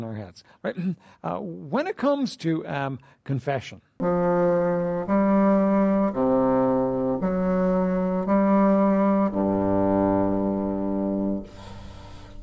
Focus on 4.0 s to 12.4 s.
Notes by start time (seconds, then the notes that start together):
4.00 F3
5.07 G3
6.12 C3
7.21 F#3
8.26 G3
9.32 G2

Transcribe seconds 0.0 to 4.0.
in our heads. Right? Uh, when it comes to um, confession,